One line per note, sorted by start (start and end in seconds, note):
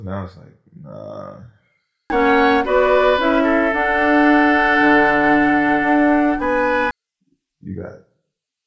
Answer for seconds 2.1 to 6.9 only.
2.10 2.64 A#3
2.10 2.64 C#4
2.10 2.64 C#5
2.10 2.64 F#5
2.64 3.17 B3
2.64 3.17 F#4
2.64 3.43 B4
2.64 3.19 D5
3.17 3.71 C#4
3.17 3.72 E4
3.17 3.73 E5
3.43 6.37 A4
3.73 4.80 D4
3.73 6.91 D4
3.73 6.40 F#5
4.80 5.82 D3
5.82 6.36 D4
6.39 6.91 B3
6.39 6.91 B4
6.39 6.91 G#5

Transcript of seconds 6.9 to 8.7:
you got,